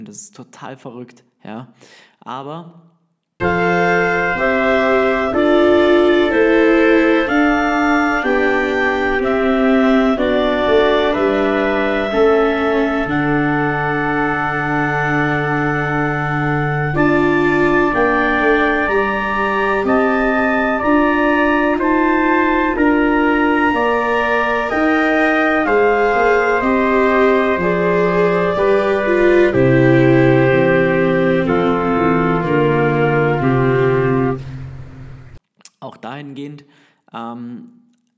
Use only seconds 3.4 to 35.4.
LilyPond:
<<
  \new Staff \with { instrumentName = "clarinet" } { \time 4/4 \tempo 4 = 62 f''4 e''4 d''4 c''4 | f''4 g''4 e''4 d''4 | e''2 fis''2~ | fis''2 a''4 g''4 |
ais''4 a''4 ais''4 a''4 | ais''2 g''4 f''4 | dis''4 d''2 c''4~ | c''4 a'4 ais'4 g'4 | }
  \new Staff \with { instrumentName = "trumpet" } { \time 4/4 c''2 a'2~ | a'4 g'2 fis'4 | b'4 a'2.~ | a'2 d''2~ |
d''4 dis''4 d''4 c''4 | ais'4 d''4 dis''4 c''4~ | c''2 b'4 g'4~ | g'4 f'2. | }
  \new Staff \with { instrumentName = "viola" } { \time 4/4 a'4 g'4 f'4 e'4 | d'2 c'4 d'4~ | d'4 cis'4 d'2~ | d'2 f'4 d'4 |
g'2 f'2~ | f'4 ais'2 gis'4 | g'4 gis'4 g'8 f'8 e'4 | c'2 ais4 c'4 | }
  \new Staff \with { instrumentName = "tuba" } { \time 4/4 f4 c'4 d'4 a4 | d'4 b4 c'4 b8 a8 | g4 a4 d2~ | d2 d'4 ais8 a8 |
g4 c'4 d'4 dis'4 | d'4 ais4 dis'4 gis8 ais8 | c'4 f4 g4 c4 | e4 f8 e8 d4 c4 | }
>>